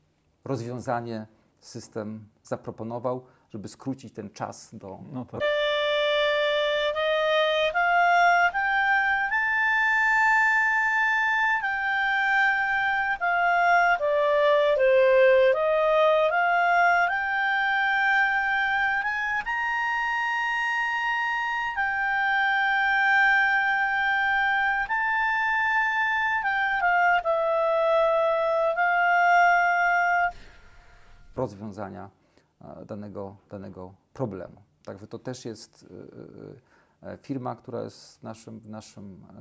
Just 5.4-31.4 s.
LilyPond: \new Staff \with { instrumentName = "clarinet" } { \time 4/4 \tempo 4 = 77 d''2 dis''4 f''4 | g''4 a''2. | g''2 f''4 d''4 | c''4 dis''4 f''4 g''4~ |
g''4. gis''8 ais''2~ | ais''4 g''2.~ | g''4 a''2 g''8 f''8 | e''2 f''2 | }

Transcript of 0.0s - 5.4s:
rozwiązanie system zaproponował, żeby skrócić ten czas do no tak.